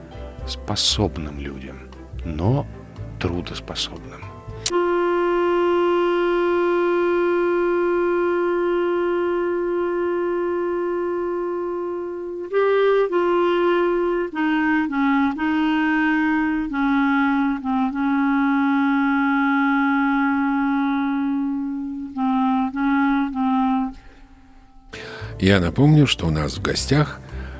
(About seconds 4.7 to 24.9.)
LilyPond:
\new Staff \with { instrumentName = "clarinet" } { \time 4/4 \tempo 4 = 100 f'1~ | f'1~ | f'1~ | f'4 g'4 f'2 |
dis'4 cis'8. dis'2~ dis'16 | cis'4. c'8 cis'2~ | cis'1~ | cis'4 c'4 cis'4 c'4 | }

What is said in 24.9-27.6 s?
Я напомню, что у нас в гостях,